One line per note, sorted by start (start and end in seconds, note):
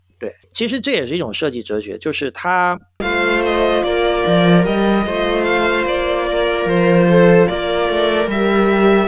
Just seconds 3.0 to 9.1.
3.00 3.83 A3
3.00 4.62 F4
3.00 3.84 C5
3.00 3.41 F5
3.45 3.83 D#5
3.83 4.23 A#3
3.83 5.06 A#4
3.83 4.64 D5
4.26 4.66 F3
4.64 5.06 G3
4.64 5.05 G4
4.64 5.44 D#5
5.05 5.84 A3
5.05 8.29 F4
5.05 6.26 C5
5.44 5.84 F5
5.84 6.65 A#3
5.84 6.68 D5
6.26 7.07 A#4
6.65 7.46 F3
6.65 7.47 C5
7.09 7.48 A4
7.47 7.89 A#3
7.47 9.08 A#4
7.47 8.28 D5
7.89 8.27 A3
8.27 9.08 G3
8.27 9.08 G4
8.27 9.08 E5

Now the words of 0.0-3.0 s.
对，其实这也是一种设计哲学，就是他